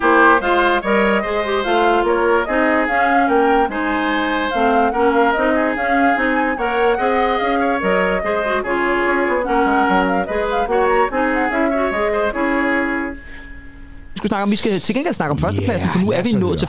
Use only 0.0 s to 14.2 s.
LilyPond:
<<
  \new Staff \with { instrumentName = "flute" } { \time 4/4 \tempo 4 = 146 c''4 f''4 dis''2 | f''4 cis''4 dis''4 f''4 | g''4 gis''2 f''4 | fis''8 f''8 dis''4 f''4 gis''4 |
fis''2 f''4 dis''4~ | dis''4 cis''2 fis''4~ | fis''8 f''8 dis''8 f''8 fis''8 ais''8 gis''8 fis''8 | e''4 dis''4 cis''2 | }
  \new Staff \with { instrumentName = "oboe" } { \time 4/4 g'4 c''4 cis''4 c''4~ | c''4 ais'4 gis'2 | ais'4 c''2. | ais'4. gis'2~ gis'8 |
cis''4 dis''4. cis''4. | c''4 gis'2 ais'4~ | ais'4 b'4 cis''4 gis'4~ | gis'8 cis''4 c''8 gis'2 | }
  \new Staff \with { instrumentName = "clarinet" } { \time 4/4 e'4 f'4 ais'4 gis'8 g'8 | f'2 dis'4 cis'4~ | cis'4 dis'2 c'4 | cis'4 dis'4 cis'4 dis'4 |
ais'4 gis'2 ais'4 | gis'8 fis'8 f'2 cis'4~ | cis'4 gis'4 fis'4 dis'4 | e'8 fis'8 gis'4 e'2 | }
  \new Staff \with { instrumentName = "bassoon" } { \time 4/4 ais4 gis4 g4 gis4 | a4 ais4 c'4 cis'4 | ais4 gis2 a4 | ais4 c'4 cis'4 c'4 |
ais4 c'4 cis'4 fis4 | gis4 cis4 cis'8 b8 ais8 gis8 | fis4 gis4 ais4 c'4 | cis'4 gis4 cis'2 | }
>>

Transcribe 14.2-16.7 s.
skulle snakke om. Vi skal til gengæld snakke om førstepladsen, Ja, for nu er vi nået høre. til